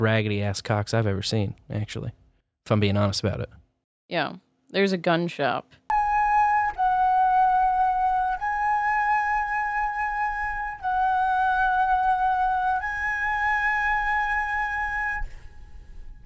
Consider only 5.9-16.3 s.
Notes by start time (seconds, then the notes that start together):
5.90 G#5
6.76 F#5
8.37 G#5
10.80 F#5
12.80 G#5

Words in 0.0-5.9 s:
raggedy ass cocks I've ever seen, actually. If I'm being honest about it. Yeah, there's a gun shop